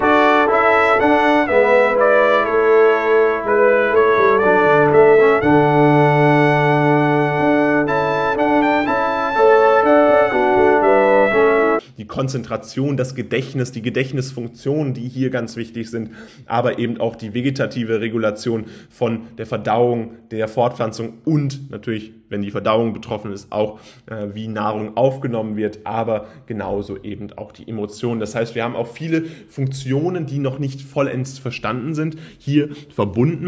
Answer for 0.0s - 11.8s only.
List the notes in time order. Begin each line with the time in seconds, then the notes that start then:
0.00 D4 F#4 A4 D5
0.47 C#4 E4 E5
1.00 D4 F#5
1.47 G#3 B3 B4 E5
1.95 E4 D5
2.43 A3 A4 C#5
3.44 G#3 B4
3.90 A3 A4 C#5
4.17 G3
4.38 F#3 D4 D5
4.65 D3
4.92 A3 E5
5.20 C#4
5.41 D3 D4 F#5
7.39 D4
7.86 C#4 E4 A5
8.35 D4 F#5
8.62 G5
8.85 C#4 E4 A5
9.34 A3 A4 C#5
9.82 D4 D5 F#5
10.08 C#4
10.31 B3 D4 F#4
10.56 A3
10.81 G3 B4 E5
11.30 A3 C#4 A4
11.58 E4